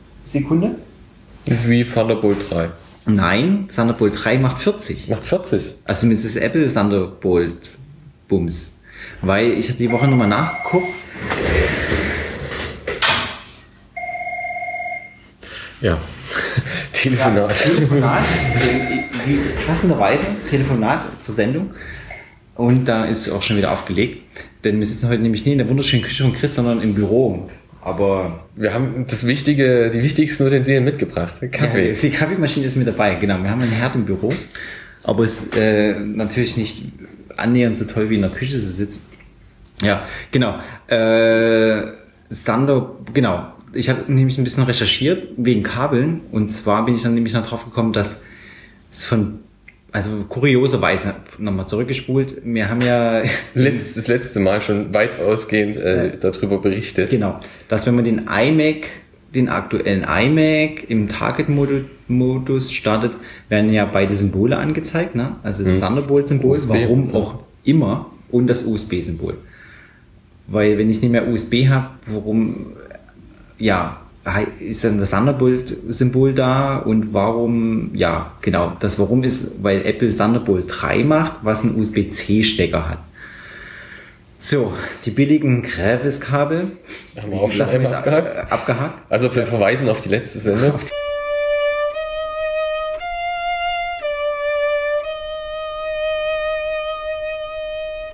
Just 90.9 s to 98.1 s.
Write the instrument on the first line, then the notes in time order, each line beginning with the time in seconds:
violin
90.90 D5
91.93 D#5
93.00 F5
94.02 D5
95.03 D#5